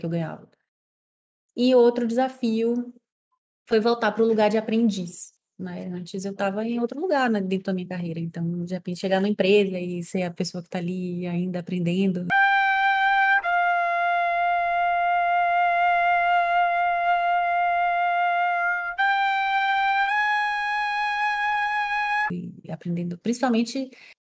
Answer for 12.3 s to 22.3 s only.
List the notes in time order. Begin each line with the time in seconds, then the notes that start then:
12.30 G5
13.42 F5
18.98 G5
20.07 G#5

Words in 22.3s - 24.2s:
e aprendendo, principalmente